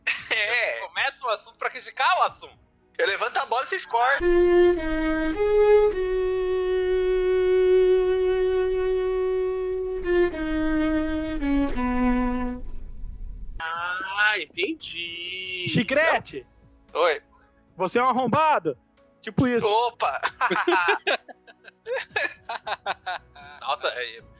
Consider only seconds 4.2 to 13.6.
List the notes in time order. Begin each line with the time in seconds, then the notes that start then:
4.20 F4
4.77 D#4
5.34 G#4
5.92 F#4
10.03 F4
10.31 D#4
11.40 C#4
11.75 B3